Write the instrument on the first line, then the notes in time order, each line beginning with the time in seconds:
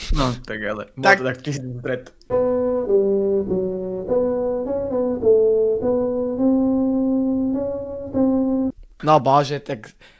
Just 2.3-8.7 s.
tuba
2.30 B3
2.87 G3
3.48 F#3
4.08 B3
4.65 C#4
4.90 B3
5.21 A3
5.81 B3
6.38 C4
7.53 C#4
8.13 C4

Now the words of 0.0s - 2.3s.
No, tak ale, tak, to tak pred.